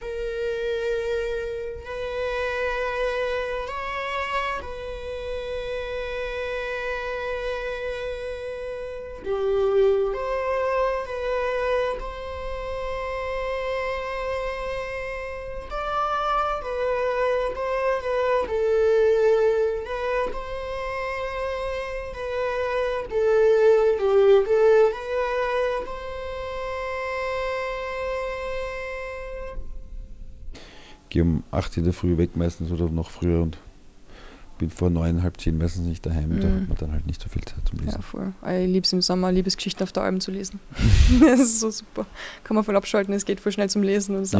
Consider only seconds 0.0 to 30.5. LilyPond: \new Staff \with { instrumentName = "viola" } { \time 4/4 \tempo 4 = 65 ais'2 b'2 | cis''4 b'2.~ | b'2 g'4 c''4 | b'4 c''2.~ |
c''4 d''4 b'4 c''8 b'8 | a'4. b'8 c''2 | b'4 a'4 g'8 a'8 b'4 | c''1 | }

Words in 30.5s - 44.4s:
Gehe um 8 in der Früh weg meistens oder noch früher und bin vor neun, halb zehn meistens nicht daheim. Da Mhm. hat man dann halt nicht so viel Zeit zum Lesen. Ja, voll. Ich liebe es im Sommer, Liebesgeschichten auf der Alm zu lesen. das ist so super. Kann man voll abschalten, es geht voll schnell zum Lesen und es ist Ja.